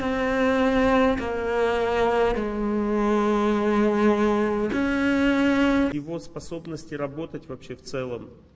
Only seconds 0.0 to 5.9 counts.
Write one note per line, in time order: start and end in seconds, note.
0.00 1.18 C4
1.18 2.35 A#3
2.35 4.70 G#3
4.72 5.90 C#4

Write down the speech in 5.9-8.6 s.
его способности работать вообще в целом.